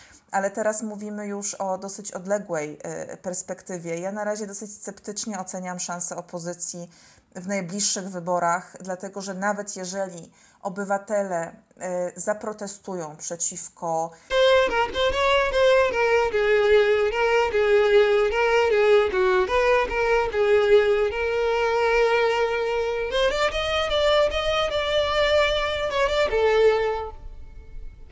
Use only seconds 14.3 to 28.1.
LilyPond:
\new Staff \with { instrumentName = "violin" } { \time 4/4 \tempo 4 = 150 c''4 ais'8 c''8 cis''4 c''4 | ais'4 gis'2 ais'4 | gis'2 ais'4 gis'4 | fis'4 b'4 ais'4 gis'4~ |
gis'4 ais'2.~ | ais'2 c''8 d''8 dis''4 | d''4 dis''4 d''2~ | d''4 cis''8 d''8 a'2 | }